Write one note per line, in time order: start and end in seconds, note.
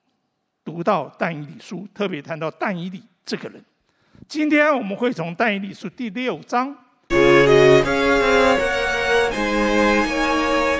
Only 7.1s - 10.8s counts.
7.10 7.84 C#3
7.10 7.45 F4
7.10 7.84 G#4
7.10 7.46 C#5
7.45 7.82 F#4
7.45 7.83 D#5
7.83 8.20 C#4
7.83 8.56 G#4
7.83 9.32 C#5
7.83 8.58 F5
8.20 8.57 C4
8.56 9.34 A#3
8.56 9.31 A#4
8.56 9.31 F#5
9.31 10.04 G#3
9.31 10.80 D#4
9.31 10.06 C5
9.31 10.79 G#5
10.04 10.79 A#3
10.04 10.80 C#5